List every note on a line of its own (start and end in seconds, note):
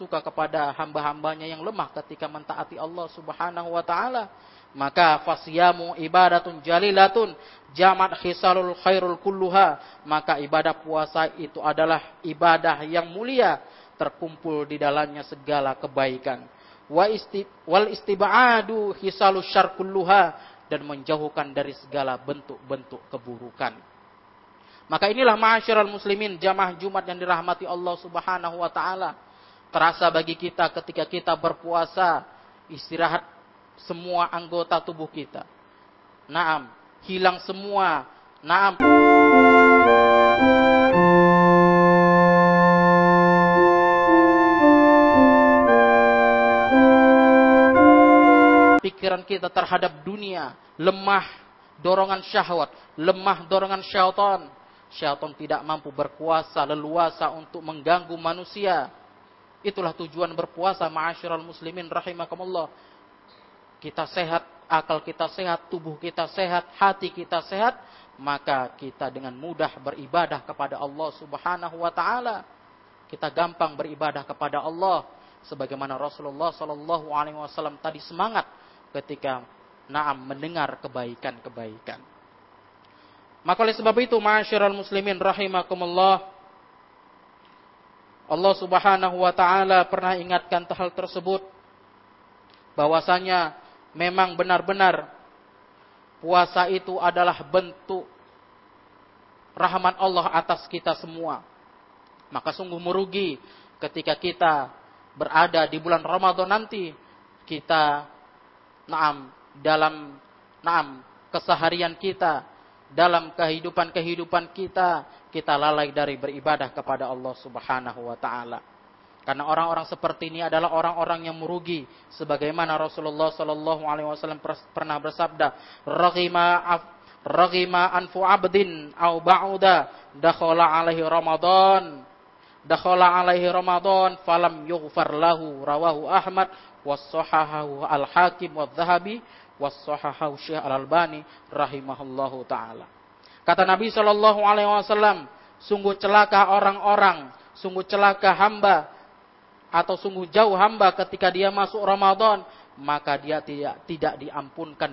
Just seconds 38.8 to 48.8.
38.80 39.30 D4
38.80 40.38 F4
38.80 39.85 A4
38.80 39.86 F5
39.30 39.82 C4
39.82 40.35 A#3
39.82 40.38 D5
39.82 40.91 G5
40.38 40.91 C4
40.38 40.90 E4
40.38 44.59 C5
40.91 43.55 F3
40.91 46.70 F4
40.91 45.65 A5
43.55 44.06 F4
44.06 44.58 E4
44.58 45.11 D4
44.58 46.70 D5
45.14 45.65 C4
45.65 46.70 A#3
45.65 47.74 G5
46.70 47.75 C4
46.70 47.73 E4
46.70 48.25 C5
47.73 48.79 D4
47.73 48.78 F4
47.73 48.79 F5
48.25 48.78 B4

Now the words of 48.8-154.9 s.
pikiran kita terhadap dunia, lemah dorongan syahwat, lemah dorongan syaitan. Syaitan tidak mampu berkuasa leluasa untuk mengganggu manusia. Itulah tujuan berpuasa ma'asyiral muslimin rahimakumullah. Kita sehat, akal kita sehat, tubuh kita sehat, hati kita sehat, maka kita dengan mudah beribadah kepada Allah Subhanahu wa taala kita gampang beribadah kepada Allah sebagaimana Rasulullah Shallallahu Alaihi Wasallam tadi semangat ketika naam mendengar kebaikan-kebaikan. Maka oleh sebab itu, masyarakat muslimin rahimakumullah, Allah Subhanahu wa taala pernah ingatkan hal tersebut. Bahwasanya memang benar-benar puasa itu adalah bentuk rahmat Allah atas kita semua. Maka sungguh merugi ketika kita berada di bulan Ramadan nanti kita naam dalam naam keseharian kita dalam kehidupan-kehidupan kita kita lalai dari beribadah kepada Allah Subhanahu wa taala. Karena orang-orang seperti ini adalah orang-orang yang merugi sebagaimana Rasulullah sallallahu alaihi wasallam pernah bersabda, "Raghima raghima anfu abdin au ba'uda dakhala alaihi Ramadan dakhala alaihi Ramadan falam yughfar lahu rawahu Ahmad was-sahahahu al-Hakim wadh-Dhahabi was-sahahahu Syekh Al-Albani rahimahullahu taala. Kata Nabi sallallahu alaihi wasallam, sungguh celaka orang-orang, sungguh celaka hamba atau sungguh jauh hamba ketika dia masuk Ramadan, maka dia tidak tidak diampunkan